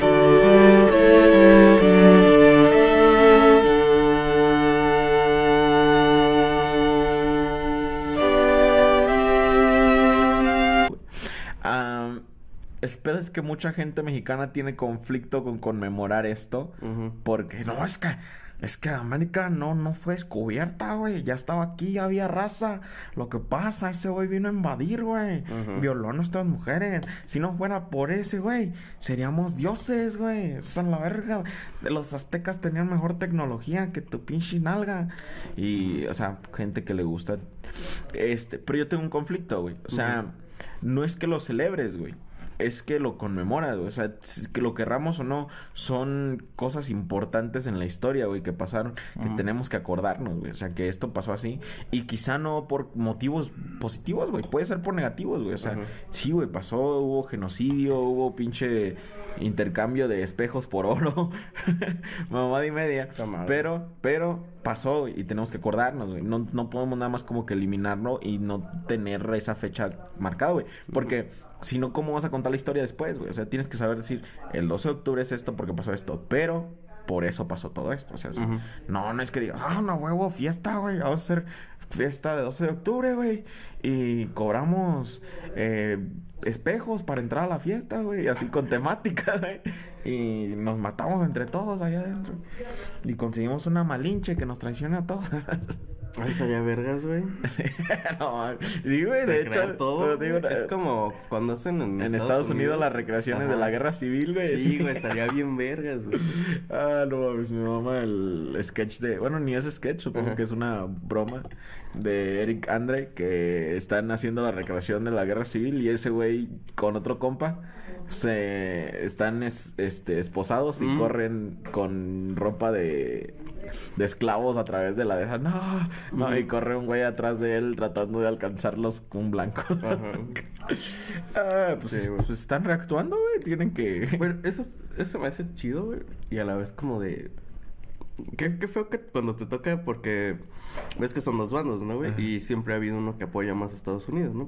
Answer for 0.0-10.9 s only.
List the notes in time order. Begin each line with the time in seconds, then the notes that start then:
0.00 D3 F#4 A4 D5
0.41 G3
0.90 A3 E4 C#5
1.32 G3
1.80 F#3 D4 D5
2.26 D3
2.71 A3 E5
3.16 C#4
3.63 D3 D4 F#5
8.16 B3 G4 D5
9.06 C4 E5
10.44 F5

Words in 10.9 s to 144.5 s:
güey? Ah, el pedo es que mucha gente mexicana tiene conflicto con conmemorar esto. Porque no, es que, es que América no, no fue descubierta, güey. Ya estaba aquí, ya había raza. Lo que pasa, ese güey vino a invadir, güey. Violó a nuestras mujeres. Si no fuera por ese, güey, seríamos dioses, güey. Son la verga. Los aztecas tenían mejor tecnología que tu pinche nalga. Y, o sea, gente que le gusta. Este, pero yo tengo un conflicto, güey. O sea, no es que lo celebres, güey. Es que lo conmemoras, güey. O sea, que lo querramos o no, son cosas importantes en la historia, güey, que pasaron, que tenemos que acordarnos, güey. O sea, que esto pasó así. Y quizá no por motivos positivos, güey. Puede ser por negativos, güey. O sea, sí, güey, pasó, hubo genocidio, hubo pinche intercambio de espejos por oro. Mamada y media. Pero, pero pasó y tenemos que acordarnos, güey. No, no podemos nada más como que eliminarlo y no tener esa fecha marcada, güey. Porque si no, ¿cómo vas a contar la historia después, güey? O sea, tienes que saber decir, el 12 de octubre es esto porque pasó esto, pero por eso pasó todo esto. O sea. Ujú. no, no es que diga, ah, no huevo, fiesta, güey. Vamos a hacer fiesta de 12 de octubre, güey. Y cobramos eh, espejos para entrar a la fiesta, güey. Así con temática, güey. Y nos matamos entre todos allá adentro. Y conseguimos una malinche que nos traiciona a todos. Ay, estaría vergas, güey. no, sí, güey, de hecho. todo. digo, es como cuando hacen en, en Estados Unidos, las recreaciones de la guerra civil, güey. Sí, güey, estaría bien vergas, güey. Ah, no mames, mi mamá el sketch de... Bueno, ni es sketch, supongo Ajá. que es una broma de Eric Andre que están haciendo la recreación de la guerra civil y ese güey con otro compa se están es- este esposados y Mm. corren con ropa de, de esclavos a través de la deja. No, no, y corre un güey atrás de él tratando de alcanzarlos con un blanco. Ajá. ah, pues, Sí, es- güey. pues están reactuando, güey, tienen que... Bueno, eso, eso me hace chido, güey. Y a la vez como de... Qué, qué feo que cuando te toca, porque ves que son dos bandos, ¿no, güey? Ajá. Y siempre ha habido uno que apoya más a Estados Unidos, ¿no?